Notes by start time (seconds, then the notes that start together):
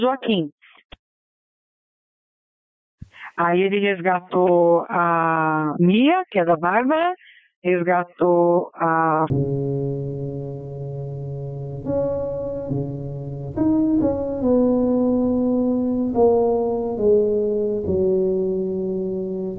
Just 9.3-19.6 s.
9.30 C#3
11.84 C#4
12.70 C#3
13.56 D#4
14.01 C#4
14.42 B3
16.14 A#3
16.97 G#3
17.86 F#3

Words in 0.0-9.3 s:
o Joaquim. Aí ele resgatou a Mia, que é da Bárbara, resgatou a